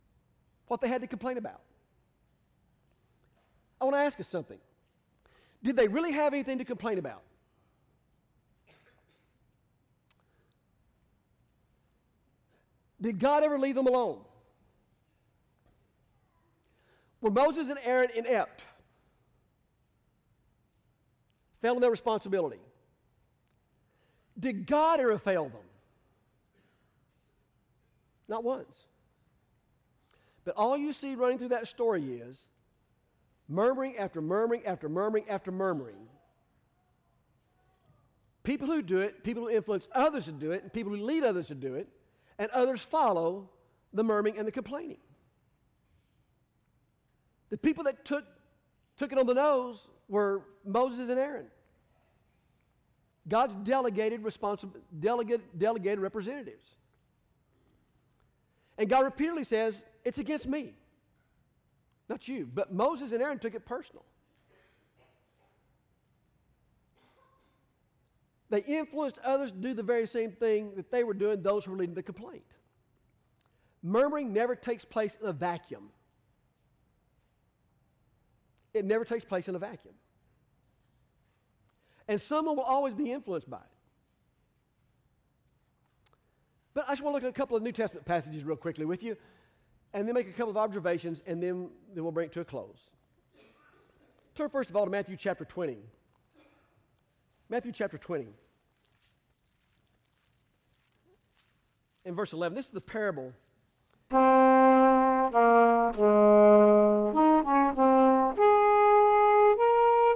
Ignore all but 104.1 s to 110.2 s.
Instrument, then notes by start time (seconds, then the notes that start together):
saxophone
104.11 C4
105.31 A#3
105.94 G#3
107.13 D#4
107.42 C#4
107.73 C4
108.36 G#4
109.55 A#4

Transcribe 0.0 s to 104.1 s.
what they had to complain about. I want to ask you something. Did they really have anything to complain about? Did God ever leave them alone? Were Moses and Aaron inept? Failed in their responsibility? Did God ever fail them? Not once. But all you see running through that story is murmuring after murmuring after murmuring after murmuring. People who do it, people who influence others to do it, and people who lead others to do it, and others follow the murmuring and the complaining. The people that took, took it on the nose were Moses and Aaron. God's delegated, responsible, delegate, delegated representatives. And God repeatedly says, It's against me, not you. But Moses and Aaron took it personal. They influenced others to do the very same thing that they were doing, those who were leading the complaint. Murmuring never takes place in a vacuum. It never takes place in a vacuum. And someone will always be influenced by it. But I just want to look at a couple of New Testament passages real quickly with you, and then make a couple of observations, and then, then we'll bring it to a close. Turn first of all to Matthew chapter 20. Matthew chapter 20. in verse 11. This is the parable